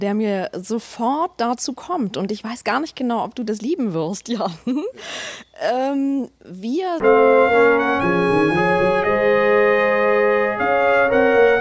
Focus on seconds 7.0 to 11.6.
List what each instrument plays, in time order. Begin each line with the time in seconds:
7.00 tuba A3, trombone C4, horn C5, trumpet F5
7.48 tuba A#3, trombone C#4, horn A#4
7.79 trumpet F#5
8.00 tuba F3, horn G#4, trumpet G#5
8.30 tuba D#3
8.50 tuba F3, trombone G#4, horn C#5
8.79 tuba F#3
9.03 tuba G#3, horn C5, trumpet D#5
10.57 tuba C#4, horn C#5, trumpet F5
11.08 tuba C4, trombone A#4, trumpet F#5
11.34 tuba A#3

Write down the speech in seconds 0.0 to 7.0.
der mir sofort dazu kommt, und ich weiß gar nicht genau, ob du das lieben wirst, Jan. ähm, wir